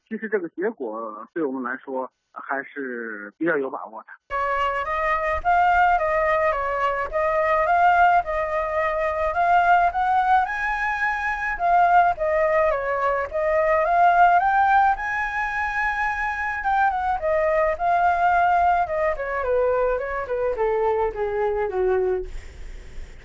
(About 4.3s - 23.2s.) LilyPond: \new Staff \with { instrumentName = "flute" } { \time 4/4 \tempo 4 = 107 cis''4 dis''4 f''4 dis''4 | cis''4 dis''4 f''4 dis''4~ | dis''4 f''4 fis''4 gis''4~ | gis''4 f''4 dis''4 cis''4 |
dis''4 f''4 g''4 gis''4~ | gis''2 g''8 fis''8 dis''4 | f''2 dis''8 cis''8 b'4 | cis''8 b'8 a'4 gis'4 fis'4 | }